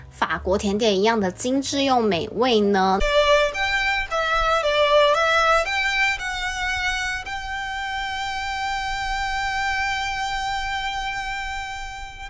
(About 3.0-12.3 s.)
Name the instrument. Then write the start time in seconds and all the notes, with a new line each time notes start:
violin
3.00 D5
3.53 G5
4.10 E5
4.62 D5
5.14 E5
5.65 G5
6.18 F#5
7.25 G5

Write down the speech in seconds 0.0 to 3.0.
法国甜点一样的精致又美味呢？